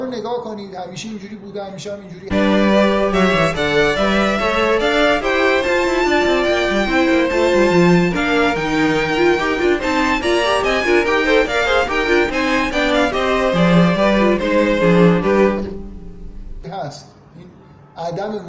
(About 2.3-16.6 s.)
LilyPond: <<
  \new Staff \with { instrumentName = "violin" } { \time 4/4 \tempo 4 = 144 d''2 e''4 fis''4 | e''2 f''4 g''4 | a''2 g''2 | a''2 f''4 g''4~ |
g''2 a''4 ais''4 | gis''4 g''4 f''4 g''4 | gis''4 g''8 f''8 dis''4 d''4~ | d''4 c''2 b'4 | }
  \new Staff \with { instrumentName = "violin" } { \time 4/4 b'2 cis''4 d''4~ | d''4 cis''4 d''4 c''4~ | c''4 d''2 c''4~ | c''2 ais'2~ |
ais'2 c''4 d''4 | dis''8 ais'4 c''8 d''8 c''8 ais'4 | c''4 d''4 c''2 | b'4 c''4 gis'4 g'4 | }
  \new Staff \with { instrumentName = "viola" } { \time 4/4 d'4 g'2 a'4 | b'4 a'2 g'4 | f'2. e'4 | f'2 d'4 dis'4~ |
dis'8 f'8 g'8 f'8 dis'4 f'8 g'8~ | g'8 f'8 g'8 a'8 ais'8 gis'8 g'8 f'8 | dis'4 d'4 g'4 gis'4 | g'8 f'8 dis'4 d'2 | }
  \new Staff \with { instrumentName = "cello" } { \time 4/4 g2 fis8 e8 d4 | g4 a4 d'4 e'4 | f'8 e'8 d'8 c'8 ais8 g8 c'8 ais8 | a8 g8 f4 ais4 dis4~ |
dis4 dis'8 d'8 c'4 ais4 | c'8 d'8 dis'4 ais4 dis'8 d'8 | c'4 b4 c'4 f4 | g4 gis4 f4 g4 | }
>>